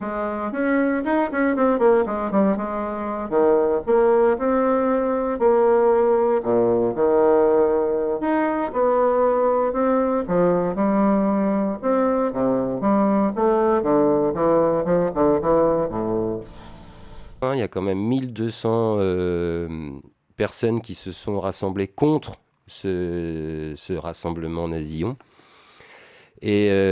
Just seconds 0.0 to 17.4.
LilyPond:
\new Staff \with { instrumentName = "bassoon" } { \time 4/4 \tempo 4 = 117 gis4 cis'4 dis'8 cis'8 c'8 ais8 | gis8 g8 gis4. dis4 ais8~ | ais8 c'2 ais4.~ | ais8 ais,4 dis2~ dis8 |
dis'4 b2 c'4 | f4 g2 c'4 | c4 g4 a4 d4 | e4 f8 d8 e4 a,4 | }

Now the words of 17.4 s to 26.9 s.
Hein. Il y a quand même 1200 euh, personnes qui se sont rassemblées contre ce, rassemblement nazillon. Et